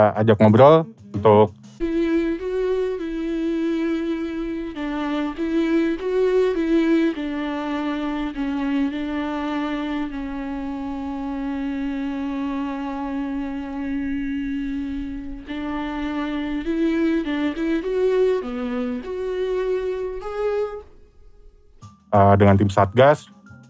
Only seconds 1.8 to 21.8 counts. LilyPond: \new Staff \with { instrumentName = "viola" } { \time 4/4 \tempo 4 = 101 e'4 fis'4 e'2~ | e'4 d'4 e'4 fis'4 | e'4 d'2 cis'4 | d'2 cis'2~ |
cis'1~ | cis'2. d'4~ | d'4 e'4 d'8 e'8 fis'4 | b4 fis'2 gis'4 | }